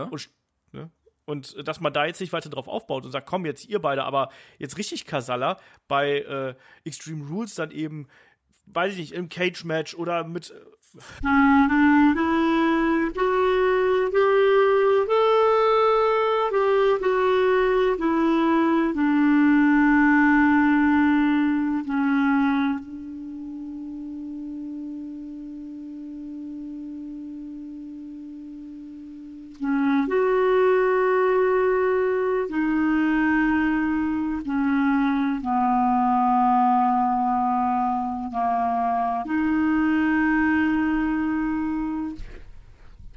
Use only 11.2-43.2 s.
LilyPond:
\new Staff \with { instrumentName = "clarinet" } { \time 4/4 \tempo 4 = 62 cis'8 d'8 e'4 fis'4 g'4 | a'4. g'8 fis'4 e'4 | d'2. cis'4 | d'1~ |
d'2. cis'8 fis'8~ | fis'2 dis'2 | cis'4 b2. | ais4 dis'2. | }